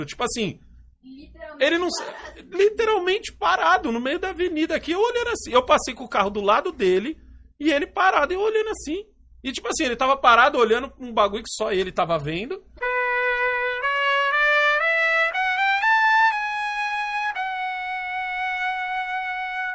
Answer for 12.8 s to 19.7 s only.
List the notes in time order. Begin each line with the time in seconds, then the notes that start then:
12.81 B4
13.82 C#5
14.31 D5
14.80 E5
15.33 F#5
15.57 G5
15.81 A5
16.31 G#5
17.35 F#5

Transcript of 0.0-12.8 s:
Tipo assim, Literalmente. ele não. parado. Literalmente parado, no meio da avenida aqui, eu olhando assim. Eu passei com o carro do lado dele e ele parado, eu olhando assim. E tipo assim, ele tava parado olhando pra um bagulho que só ele tava vendo,